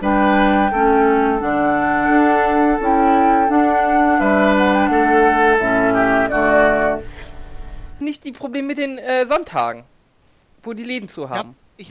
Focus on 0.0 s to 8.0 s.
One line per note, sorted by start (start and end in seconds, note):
0.00 0.70 G3
0.00 0.70 D4
0.00 0.71 B4
0.00 1.39 G5
0.71 1.41 A3
0.71 1.39 C#4
0.71 4.19 A4
1.39 2.08 D3
1.39 2.78 D4
1.39 2.78 F#5
2.08 2.78 D4
2.80 3.49 C#4
2.80 3.47 E4
2.80 3.49 G5
3.47 5.56 D4
3.47 4.18 D4
3.47 4.19 F#5
4.19 4.88 G3
4.19 4.89 B4
4.19 4.54 E5
4.57 4.73 F#5
4.73 4.86 G5
4.86 5.58 A3
4.86 5.93 A4
4.86 5.56 F#5
5.59 6.29 A2
5.59 6.31 C#4
5.59 6.28 E5
5.93 6.28 G4
6.28 7.00 D3
6.28 7.01 A3
6.28 7.00 F#4
6.28 6.98 D5